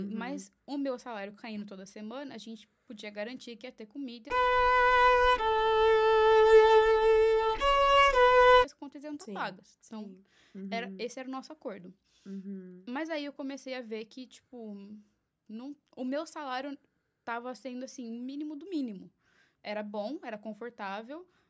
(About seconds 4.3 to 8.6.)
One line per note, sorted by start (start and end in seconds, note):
4.30 5.38 B4
5.38 7.56 A4
7.60 8.13 C#5
8.13 8.64 B4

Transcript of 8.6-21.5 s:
e as contas iam estar pagas. Então, uhum. era, esse era o nosso acordo. Uhum. Mas aí eu comecei a ver que, tipo, não, o meu salário tava sendo, assim, o mínimo do mínimo. Era bom, era confortável,